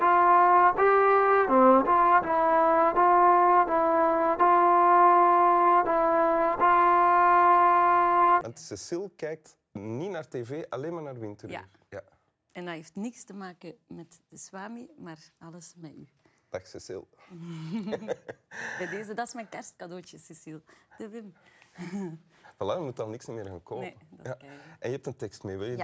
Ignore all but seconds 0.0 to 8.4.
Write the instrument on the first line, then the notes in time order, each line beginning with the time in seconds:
trombone
0.00 F4
0.77 G4
1.48 C4
1.85 F4
2.23 E4
2.95 F4
3.67 E4
4.38 F4
5.85 E4
6.60 F4